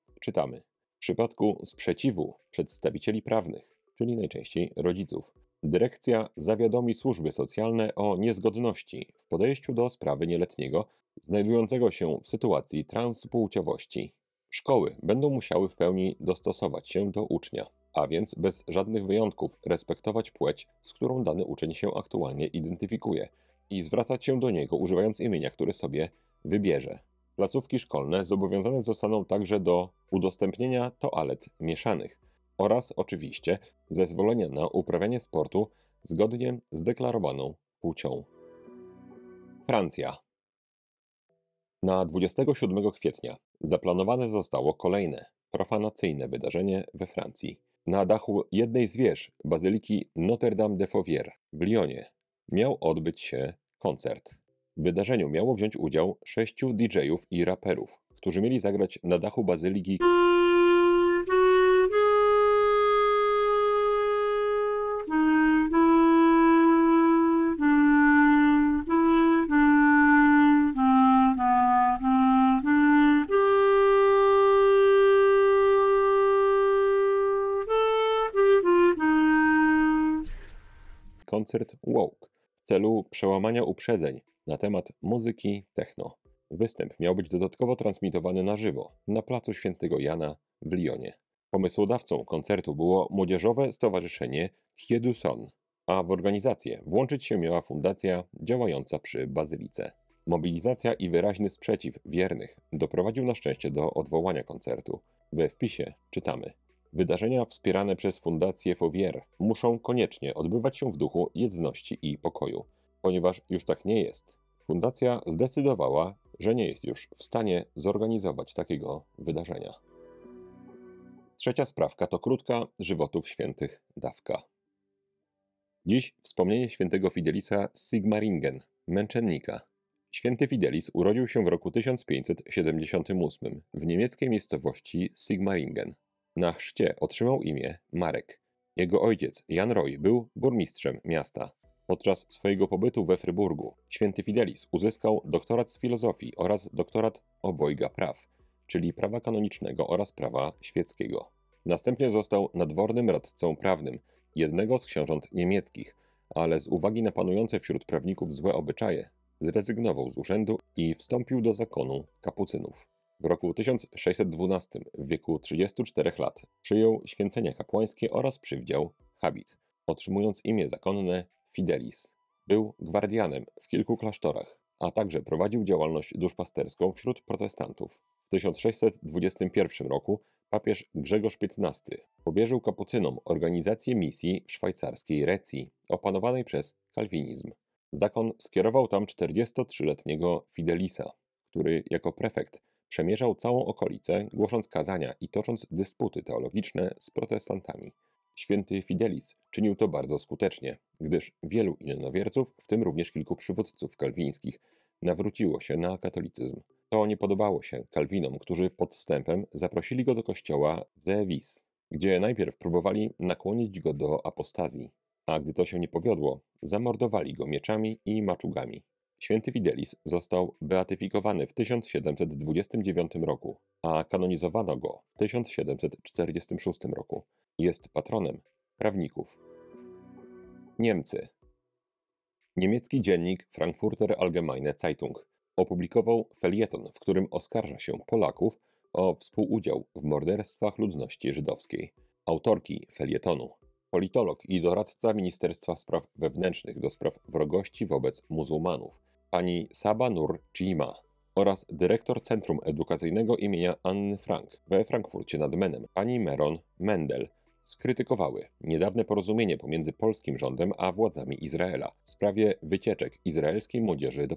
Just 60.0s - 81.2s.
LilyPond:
\new Staff \with { instrumentName = "clarinet" } { \time 4/4 \tempo 4 = 95 f'2 fis'4 gis'4~ | gis'1 | dis'4 e'2. | d'2 e'4 d'4~ |
d'4 c'4 b4 c'4 | d'4 g'2.~ | g'1 | a'4 g'8 f'8 dis'2 | }